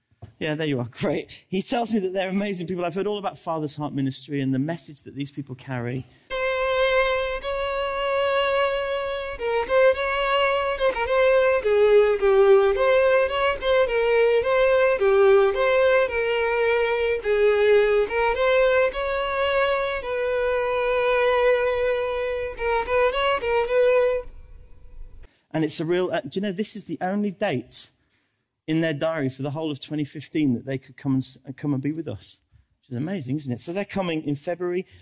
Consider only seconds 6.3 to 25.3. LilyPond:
\new Staff \with { instrumentName = "violin" } { \time 4/4 \tempo 4 = 107 c''2 cis''2~ | cis''4. ais'8 c''8 cis''4. | c''16 ais'16 c''4 gis'4 g'4 c''8~ | c''8 cis''8 c''8 ais'4 c''4 g'8~ |
g'8 c''4 ais'2 gis'8~ | gis'4 ais'8 c''4 cis''4.~ | cis''8 b'2.~ b'8~ | b'4 ais'8 b'8 cis''8 ais'8 b'4 | }